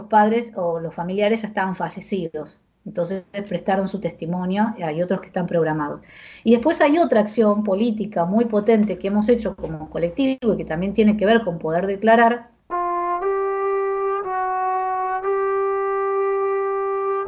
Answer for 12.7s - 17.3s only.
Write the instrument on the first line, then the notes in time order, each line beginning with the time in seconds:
trombone
12.70 F4
13.21 G4
14.23 F#4
15.22 G4